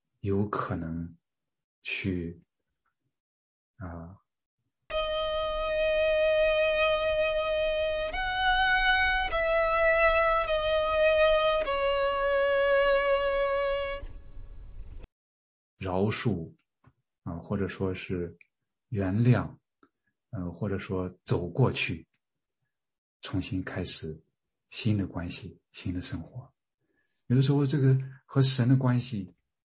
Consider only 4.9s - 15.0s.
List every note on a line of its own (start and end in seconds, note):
4.90 8.12 D#5
8.12 9.30 F#5
9.31 10.46 E5
10.46 11.64 D#5
11.64 14.00 C#5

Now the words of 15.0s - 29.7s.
饶恕啊，或者说是原谅，嗯，或者说走过去，重新开始新的关系、新的生活。有的时候，这个和神的关系，